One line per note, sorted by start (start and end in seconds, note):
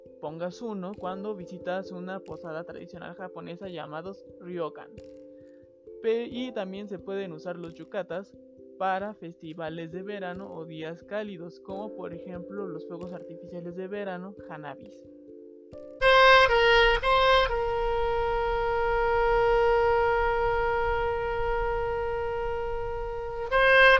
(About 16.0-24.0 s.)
16.01 16.49 C5
16.49 16.99 A#4
17.02 17.49 C5
17.49 23.49 A#4
23.50 24.00 C5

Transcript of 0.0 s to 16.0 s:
pongas uno cuando visitas una posada tradicional japonesa llamados ryokan. Y también se pueden usar los yukatas para festivales de verano o días cálidos, como por ejemplo los fuegos artificiales de verano, Hanabis.